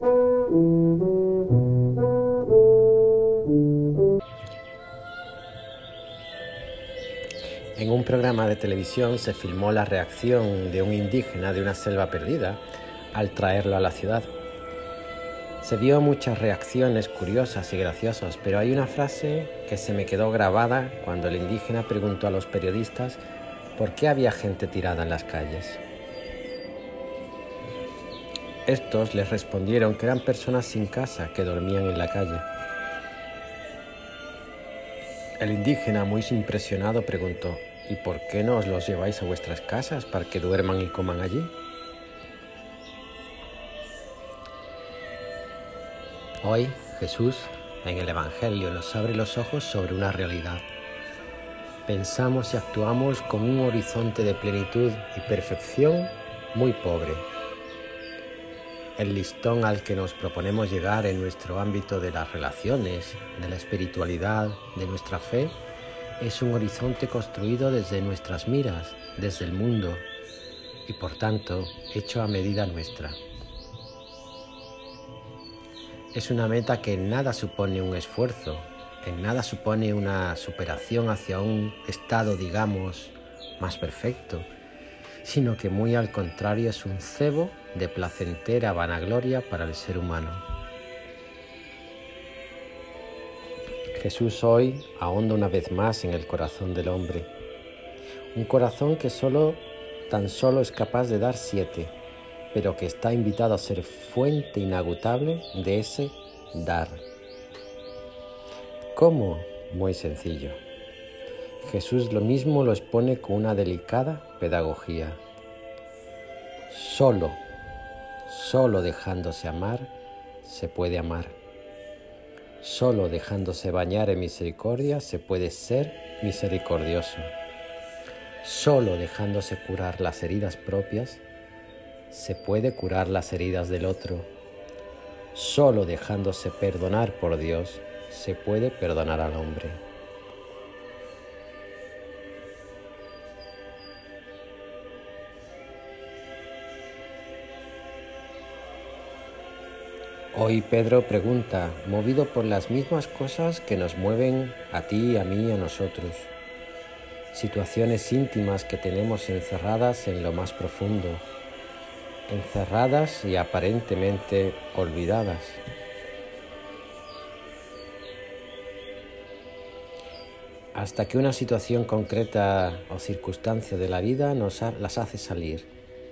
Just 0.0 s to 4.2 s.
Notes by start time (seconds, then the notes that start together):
0.01 B3
0.50 E3
0.98 F#3
1.49 B2
1.96 B3
2.48 A3
3.45 D3
3.96 G3